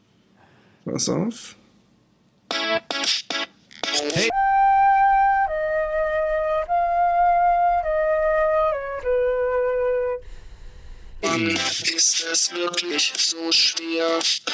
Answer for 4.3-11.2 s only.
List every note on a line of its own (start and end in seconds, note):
4.30 5.47 G5
5.47 6.64 D#5
6.67 7.83 F5
7.83 8.71 D#5
8.71 9.01 C#5
9.03 10.20 B4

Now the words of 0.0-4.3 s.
Pass auf. Hey.